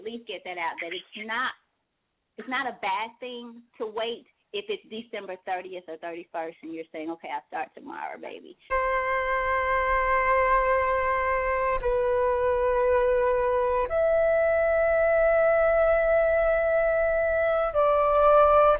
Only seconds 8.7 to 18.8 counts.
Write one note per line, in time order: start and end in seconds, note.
8.70 11.79 C5
11.81 13.88 B4
13.89 17.73 E5
17.73 18.77 D5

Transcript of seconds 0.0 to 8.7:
least get that out that it's not it's not a bad thing to wait if it's December 30th or 31st and you're saying, okay, I'll start tomorrow, baby.